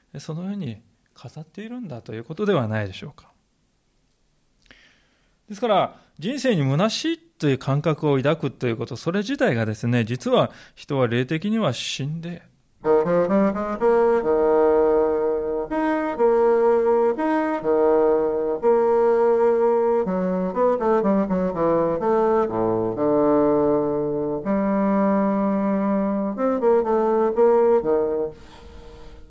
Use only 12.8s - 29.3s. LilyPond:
\new Staff \with { instrumentName = "bassoon" } { \time 4/4 \tempo 4 = 124 dis8 f8 g8 gis8 ais4 dis4~ | dis2 dis'4 ais4~ | ais4 dis'4 dis2 | ais2. fis4 |
b8 a8 g8 fis8 e4 a4 | a,4 d2. | g1 | c'8 ais8 a4 ais4 dis4 | }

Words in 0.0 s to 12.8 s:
そのように語っているんだということではないでしょうか。ですから、人生に虚しいという感覚を抱くということ、それ自体がですね、実は人は霊的には死んで、